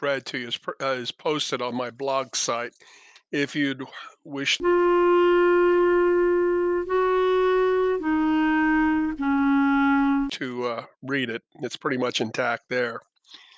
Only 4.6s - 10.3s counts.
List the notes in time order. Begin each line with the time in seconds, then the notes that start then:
4.60 F4
6.86 F#4
7.99 D#4
9.18 C#4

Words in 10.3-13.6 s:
to uh, read it, it's pretty much intact there.